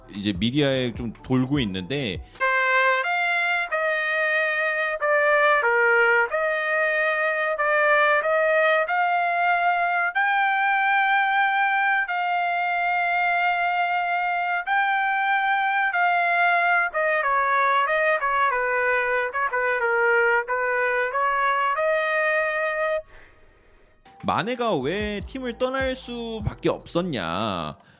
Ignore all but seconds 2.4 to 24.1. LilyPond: \new Staff \with { instrumentName = "trumpet" } { \time 4/4 \tempo 4 = 93 c''4 f''4 dis''2 | d''4 ais'4 dis''2 | d''4 dis''4 f''2 | g''2. f''4~ |
f''2. g''4~ | g''4 f''4. dis''8 cis''4 | dis''8 cis''8 b'4~ b'16 cis''16 b'8 ais'4 | b'4 cis''4 dis''2 | }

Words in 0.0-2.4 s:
이제 미디어에 좀 돌고 있는데